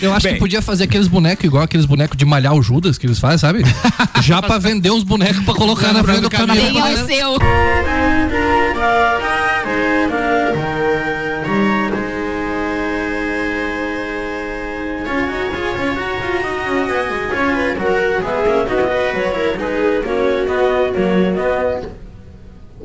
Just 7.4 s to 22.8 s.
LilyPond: <<
  \new Staff \with { instrumentName = "clarinet" } { \time 4/4 \tempo 4 = 133 ais''4 gis''4 ais''4 f''4 | g''4 gis''4 f''4 g''4~ | g''4 ais''4 gis''2~ | gis''1~ |
gis''2. ais''4~ | ais''4 gis''2 fis''4 | e''4 dis''4 cis''4 b'4 | cis''4 dis''4 cis''4 dis''4 | }
  \new Staff \with { instrumentName = "viola" } { \time 4/4 cis''8 c''4. ais'4 d''4 | dis''4 c''4 ais'2~ | ais'4 cis''4 c''2~ | c''1~ |
c''4 cis''2. | dis''2 cis''8 b'8 ais'4 | gis'4 fis'8 b'4 ais'8 gis'4 | fis'1 | }
  \new Staff \with { instrumentName = "cello" } { \time 4/4 f'4 dis'4 f'4 ais'4~ | ais'4 dis'4 d'4 dis'4~ | dis'1~ | dis'1~ |
dis'4 f'8 fis'8 gis'8 f'8 fis'4~ | fis'2 f'4 fis'4 | b8 cis'8 dis'16 e'16 fis'4 e'8 dis'4 | cis'4 b4 fis4 b4 | }
  \new Staff \with { instrumentName = "double bass" } { \time 4/4 ais4 c'4 d'4 ais4 | dis'4 gis4 ais4 dis4~ | dis4 g4 gis2~ | gis1~ |
gis4 cis'8 dis'8 f'8 cis'8 fis'8 f'8 | dis'8 cis'8 b8 gis8 cis'4 fis4 | gis8 ais8 b4 fis4 gis4 | ais4 b4 ais4 b4 | }
>>